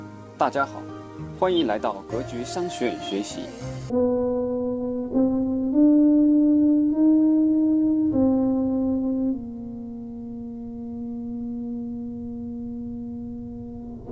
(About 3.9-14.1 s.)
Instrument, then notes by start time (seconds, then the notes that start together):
tuba
3.90 B3
5.13 C4
5.72 D4
6.91 D#4
8.12 C4
9.32 A#3